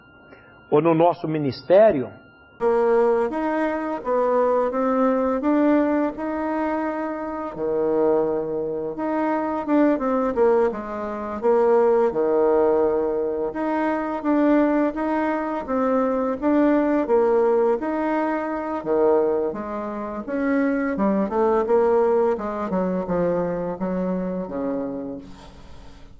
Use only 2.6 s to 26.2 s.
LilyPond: \new Staff \with { instrumentName = "bassoon" } { \time 4/4 \tempo 4 = 85 ais4 dis'4 b4 c'4 | d'4 dis'2 dis4~ | dis4 dis'4 d'8 c'8 ais8 gis8~ | gis8 ais4 dis2 dis'8~ |
dis'8 d'4 dis'4 c'4 d'8~ | d'8 ais4 dis'4. dis4 | gis4 cis'4 g8 a8 ais4 | gis8 fis8 f4 fis4 cis4 | }